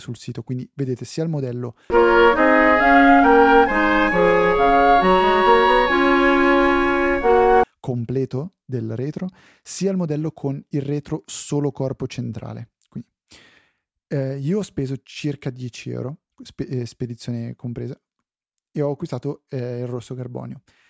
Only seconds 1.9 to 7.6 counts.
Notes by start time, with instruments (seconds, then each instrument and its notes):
1.90 bassoon A#3, clarinet F4, oboe A#4, flute C#5
2.31 bassoon C4, clarinet D#4, oboe G#4, flute D#5
2.79 bassoon C#4, clarinet C#4, flute F5
3.22 bassoon A#3, oboe A#4, flute G5
3.66 bassoon G#3, clarinet D#4, oboe C5, flute G#5
4.10 bassoon F3, clarinet G#4, oboe C#5
4.57 bassoon C#3, flute F5
4.97 bassoon F#3, clarinet F#4, flute A#5
5.21 bassoon G#3
5.45 bassoon A#3
5.66 bassoon B3
5.86 bassoon C#4, clarinet F4, flute G#5
7.21 bassoon A#3, clarinet F#4, flute F#5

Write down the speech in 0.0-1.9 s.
sul sito. Quindi vedete sia il modello